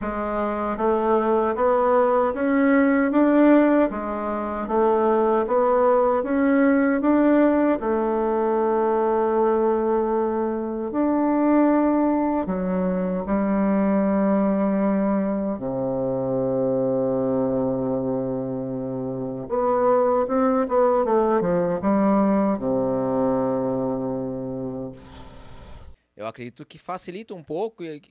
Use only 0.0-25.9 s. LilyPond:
\new Staff \with { instrumentName = "bassoon" } { \time 4/4 \tempo 4 = 77 gis4 a4 b4 cis'4 | d'4 gis4 a4 b4 | cis'4 d'4 a2~ | a2 d'2 |
fis4 g2. | c1~ | c4 b4 c'8 b8 a8 f8 | g4 c2. | }